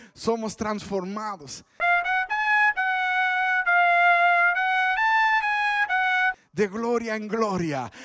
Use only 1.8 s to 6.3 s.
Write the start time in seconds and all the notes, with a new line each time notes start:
1.80 F5
2.04 F#5
2.28 G#5
2.76 F#5
3.65 F5
4.55 F#5
4.96 A5
5.42 G#5
5.88 F#5